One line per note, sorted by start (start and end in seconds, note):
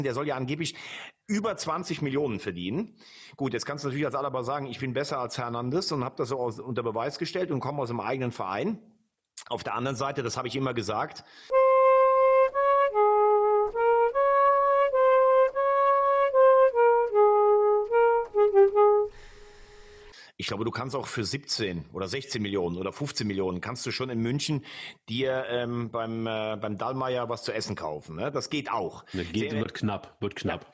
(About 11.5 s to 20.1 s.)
11.50 12.50 C5
12.51 12.90 C#5
12.90 13.70 G#4
13.73 14.11 A#4
14.11 14.91 C#5
14.91 15.51 C5
15.53 16.31 C#5
16.31 16.71 C5
16.71 17.09 A#4
17.09 17.88 G#4
17.88 18.28 A#4
18.33 18.50 G#4
18.50 18.70 G4
18.70 19.10 G#4